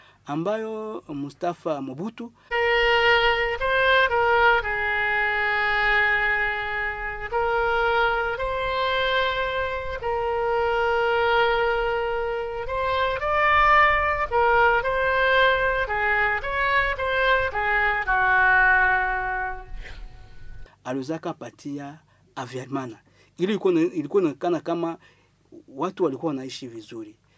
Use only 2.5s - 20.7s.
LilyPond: \new Staff \with { instrumentName = "oboe" } { \time 4/4 \tempo 4 = 112 ais'2 c''4 ais'4 | gis'1~ | gis'4 ais'2 c''4~ | c''2 ais'2~ |
ais'2. c''4 | d''2 ais'4 c''4~ | c''4 gis'4 cis''4 c''4 | gis'4 fis'2. | }